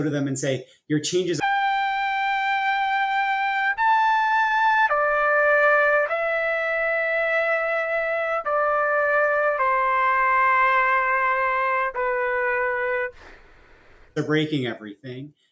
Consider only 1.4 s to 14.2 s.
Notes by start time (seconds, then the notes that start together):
1.40 G5
3.77 A5
4.89 D5
6.09 E5
8.44 D5
9.58 C5
11.94 B4